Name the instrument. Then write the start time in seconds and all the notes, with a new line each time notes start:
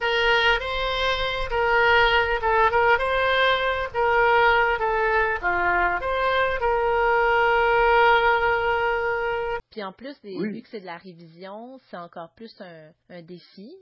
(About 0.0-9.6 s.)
oboe
0.01 A#4
0.59 C5
1.50 A#4
2.41 A4
2.71 A#4
2.98 C5
3.94 A#4
4.79 A4
5.41 F4
6.00 C5
6.60 A#4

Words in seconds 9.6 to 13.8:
Puis en plus, vu que c'est de la révision, c'est encore plus un, un défi